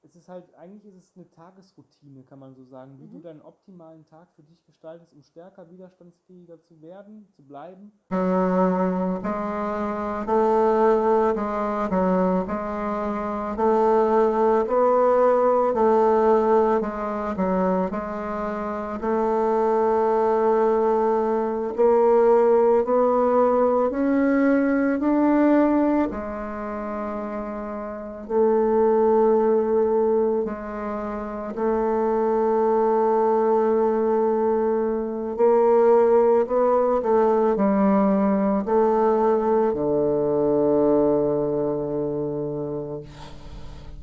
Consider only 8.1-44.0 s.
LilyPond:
\new Staff \with { instrumentName = "bassoon" } { \time 4/4 \tempo 4 = 55 fis4 gis4 a4 gis8 fis8 | gis4 a4 b4 a4 | gis8 fis8 gis4 a2~ | a8 ais4 b4 cis'4 d'8~ |
d'8 gis2 a4.~ | a8 gis4 a2~ a8~ | a4 ais4 b8 a8 g4 | a4 d2. | }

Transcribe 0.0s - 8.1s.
es ist halt, eigentlich ist es eine Tagesroutine, kann man so sagen, wie mhm. du deinen optimalen Tag für dich gestaltest, um stärker widerstandsfähiger zu werden, zu bleiben,